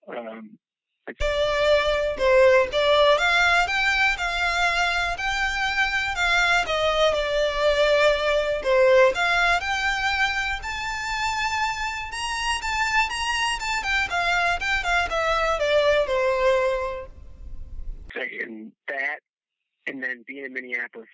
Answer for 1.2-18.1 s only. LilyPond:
\new Staff \with { instrumentName = "violin" } { \time 4/4 \tempo 4 = 121 d''2 c''4 d''4 | f''4 g''4 f''2 | g''2 f''4 dis''4 | d''2. c''4 |
f''4 g''2 a''4~ | a''2 ais''4 a''4 | ais''4 a''8 g''8 f''4 g''8 f''8 | e''4 d''4 c''2 | }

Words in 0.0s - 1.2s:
know, um, I'd